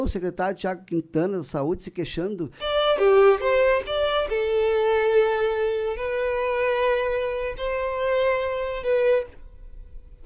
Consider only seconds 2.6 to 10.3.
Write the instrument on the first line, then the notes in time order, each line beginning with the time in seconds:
violin
2.60 D5
2.98 G4
3.40 C5
3.86 D5
4.29 A4
5.96 B4
7.57 C5
8.83 B4